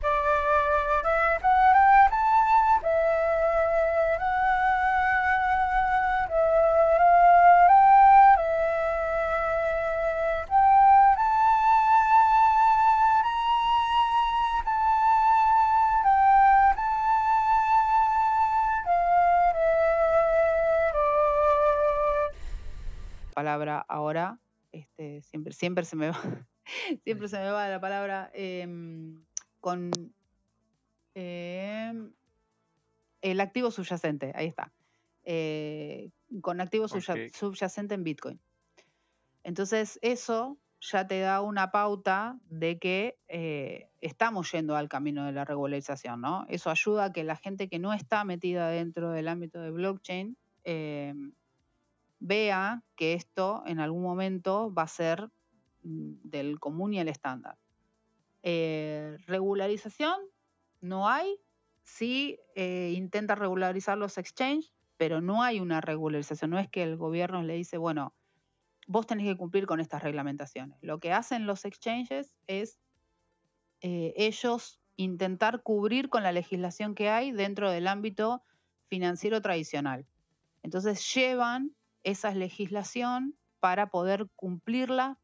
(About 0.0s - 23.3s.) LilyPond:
\new Staff \with { instrumentName = "flute" } { \time 4/4 \tempo 4 = 86 d''4. e''8 fis''8 g''8 a''4 | e''2 fis''2~ | fis''4 e''4 f''4 g''4 | e''2. g''4 |
a''2. ais''4~ | ais''4 a''2 g''4 | a''2. f''4 | e''2 d''2 | }